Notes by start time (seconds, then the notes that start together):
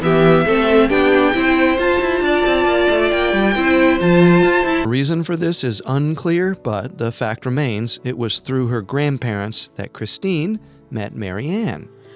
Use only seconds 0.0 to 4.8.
0.00 E3 B3 G4 E5
0.45 A3 C4 A4
0.89 B3 D4 G4 G5
1.33 C4 E4 C5
1.77 F4 A5
2.00 E4
2.21 D4 D5
2.46 C4
2.65 A#3
2.90 A3
3.10 A#3 G5
3.33 G3
3.54 C4 E4 C5
3.99 F3 F4 A5
4.42 F4
4.64 E4